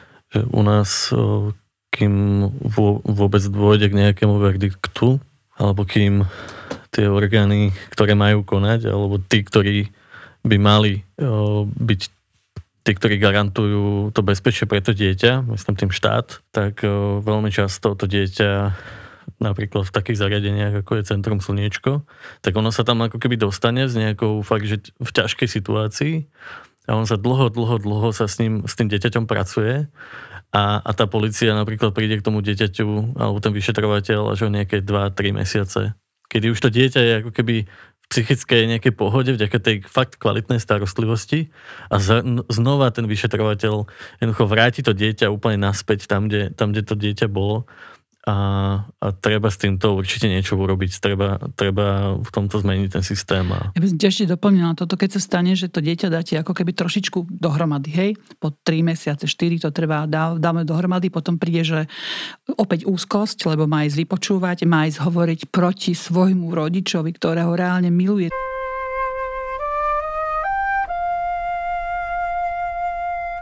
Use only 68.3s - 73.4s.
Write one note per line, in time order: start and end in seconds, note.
68.30 69.58 C5
69.58 70.01 D5
70.01 70.43 D#5
70.43 70.86 G5
70.87 73.42 F5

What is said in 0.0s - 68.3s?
že u nás, kým vôbec dôjde k nejakému verdiktu, alebo kým tie orgány, ktoré majú konať, alebo tí, ktorí by mali byť tí, ktorí garantujú to bezpečie pre to dieťa, myslím tým štát, tak veľmi často to dieťa napríklad v takých zariadeniach, ako je Centrum Slniečko, tak ono sa tam ako keby dostane s nejakou fakt, že v ťažkej situácii a on sa dlho, dlho, dlho sa s, ním, s tým dieťaťom pracuje a, a tá policia napríklad príde k tomu dieťaťu alebo ten vyšetrovateľ až o nejaké 2-3 mesiace. Kedy už to dieťa je ako keby v psychickej nejakej pohode vďaka tej fakt kvalitnej starostlivosti a z, znova ten vyšetrovateľ jednoducho vráti to dieťa úplne naspäť tam, kde, tam, kde to dieťa bolo a, a treba s týmto určite niečo urobiť. Treba, treba v tomto zmeniť ten systém. A... Ja by som ešte doplnila toto, keď sa stane, že to dieťa dáte ako keby trošičku dohromady, hej? Po 3 mesiace, 4 to treba, dá, dáme dohromady, potom príde, že opäť úzkosť, lebo má ísť vypočúvať, má ísť hovoriť proti svojmu rodičovi, ktorého reálne miluje.